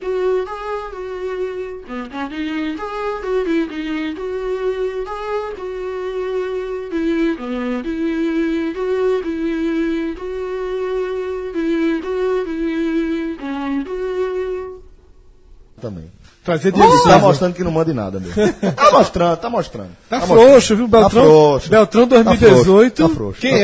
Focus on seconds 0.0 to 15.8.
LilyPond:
\new Staff \with { instrumentName = "viola" } { \time 4/4 \tempo 4 = 130 fis'4 gis'4 fis'2 | b8 cis'8 dis'4 gis'4 fis'8 e'8 | dis'4 fis'2 gis'4 | fis'2. e'4 |
b4 e'2 fis'4 | e'2 fis'2~ | fis'4 e'4 fis'4 e'4~ | e'4 cis'4 fis'2 | }